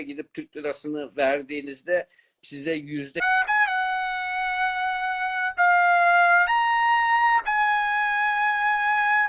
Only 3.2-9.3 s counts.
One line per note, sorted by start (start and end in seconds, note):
3.20 3.43 F#5
3.47 3.67 G#5
3.67 5.54 F#5
5.57 6.47 F5
6.47 7.41 A#5
7.45 9.29 G#5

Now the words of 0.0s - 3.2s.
gidip Türk lirasını verdiğinizde size yüzde